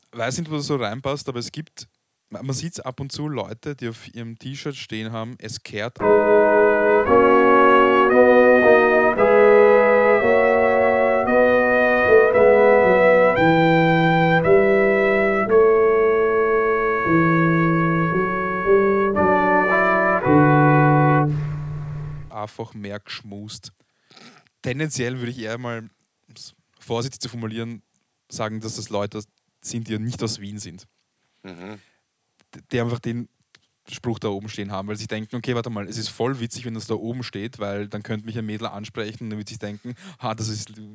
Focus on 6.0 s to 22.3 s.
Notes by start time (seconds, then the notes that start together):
6.00 G#3 D#4 G#4 B4
7.05 A#3 C#4 F#4 C#5
8.09 B3 D#5
8.62 A#3 D#4
9.14 G#3 G#4 B4 E5
10.19 A#3 F#4 C#5
11.26 B3 B4 D#5
12.07 A3
12.32 G#3 B3 E5
12.83 F#3
13.36 E3 E4 G5
14.43 G3 E5
15.46 A3 A4 C#5
17.05 E3
18.12 F#3
18.64 G3
19.13 F#3 D4 D5
19.70 E4
20.21 D3 F#4 B4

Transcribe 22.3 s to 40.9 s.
einfach mehr geschmust. Tendenziell würde ich eher mal, vorsichtig zu formulieren, sagen, dass das Leute sind, die nicht aus Wien sind. Mhm. Die einfach den Spruch da oben stehen haben, weil sie denken, okay, warte mal, es ist voll witzig, wenn das da oben steht, weil dann könnte mich ein Mädel ansprechen und dann wird sich denken, ha, das ist